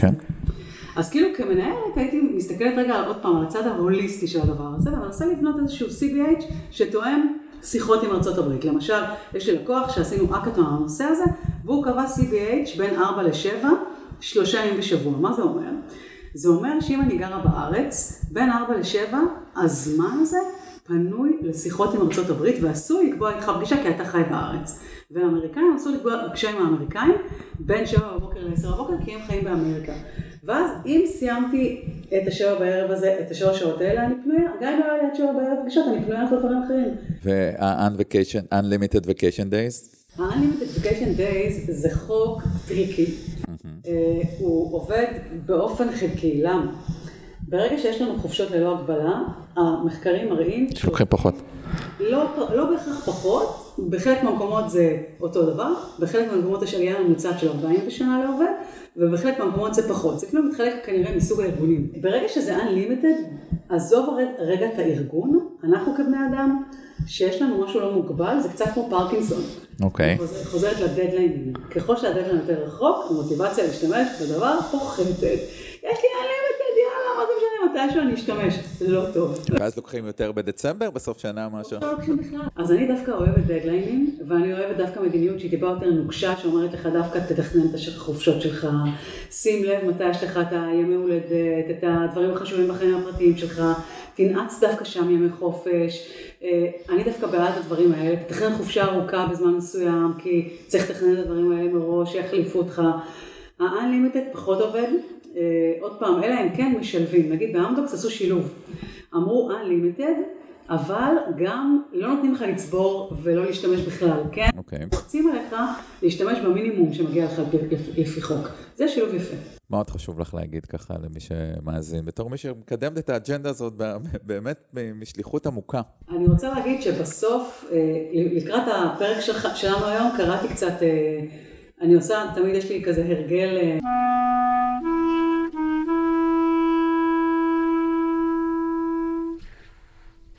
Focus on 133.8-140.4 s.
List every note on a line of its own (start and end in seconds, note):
133.80 134.80 B3
134.80 135.48 E4
135.52 135.84 D#4
135.84 139.38 E4